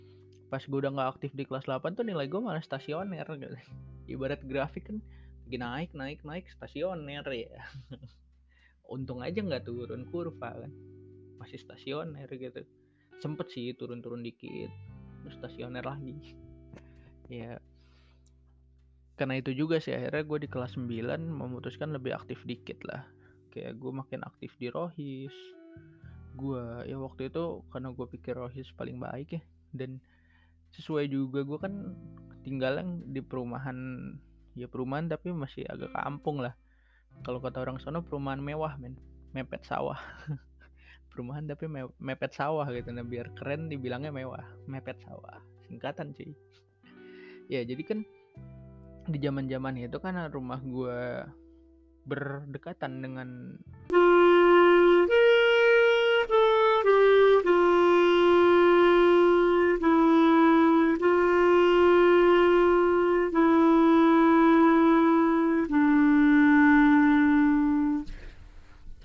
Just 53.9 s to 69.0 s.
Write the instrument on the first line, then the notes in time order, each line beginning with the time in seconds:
clarinet
53.90 F4
55.07 A#4
56.29 A4
56.84 G4
57.43 F4
59.79 E4
60.99 F4
63.31 E4
65.68 D4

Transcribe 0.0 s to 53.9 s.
pas gue udah nggak aktif di kelas 8 tuh nilai gue malah stasioner gitu. ibarat grafik kan lagi naik naik naik stasioner ya. Untung aja nggak turun kurva kan. Masih stasioner gitu sempet sih turun-turun dikit terus stasioner lagi. Ya. Karena itu juga sih akhirnya gue di kelas 9 memutuskan lebih aktif dikit lah. Kayak gue makin aktif di Rohis. Gue ya waktu itu karena gue pikir Rohis paling baik ya. Dan sesuai juga gue kan tinggalnya di perumahan ya perumahan tapi masih agak kampung lah. Kalau kata orang sono perumahan mewah men. Mepet sawah perumahan tapi me mepet sawah gitu. Nah biar keren dibilangnya mewah. Mepet sawah. Singkatan sih ya jadi kan di zaman zaman itu kan rumah gue berdekatan dengan